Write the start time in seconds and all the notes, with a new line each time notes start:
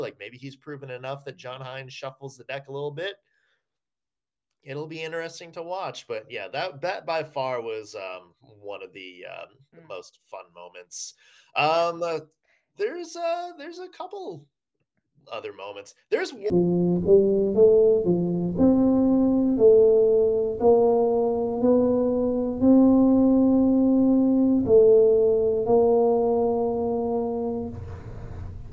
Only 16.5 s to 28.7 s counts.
16.50 F3
17.05 G3
17.54 A3
18.04 F3
18.58 C4
19.57 A3
20.60 A#3
21.61 B3
22.60 C4
24.65 A3
25.65 A#3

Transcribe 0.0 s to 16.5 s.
Like maybe he's proven enough that John Hynes shuffles the deck a little bit. It'll be interesting to watch. But yeah, that that by far was um, one of the, um, mm. most fun moments. Um, uh, there's uh there's a couple other moments. There's yeah.